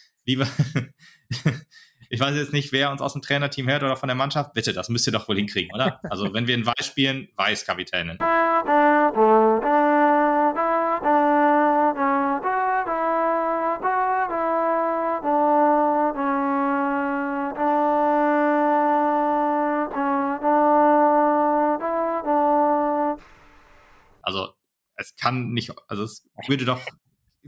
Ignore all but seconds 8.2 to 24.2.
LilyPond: \new Staff \with { instrumentName = "trombone" } { \time 4/4 \tempo 4 = 128 e'4 d'4 a4 d'4~ | d'4 e'4 d'2 | cis'4 fis'4 e'2 | fis'4 e'2 d'4~ |
d'4 cis'2. | d'1~ | d'4 cis'4 d'2~ | d'4 e'4 d'2 | }